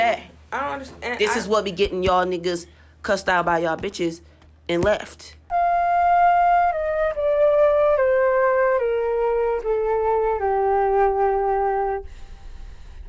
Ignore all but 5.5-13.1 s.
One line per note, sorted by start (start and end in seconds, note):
5.50 6.72 F5
6.72 7.13 D#5
7.15 7.97 D5
7.97 8.78 C5
8.78 9.61 A#4
9.63 10.39 A4
10.39 12.04 G4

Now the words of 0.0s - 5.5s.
that. I don't understand. This I- is what be getting y'all niggas cussed out by y'all bitches and left.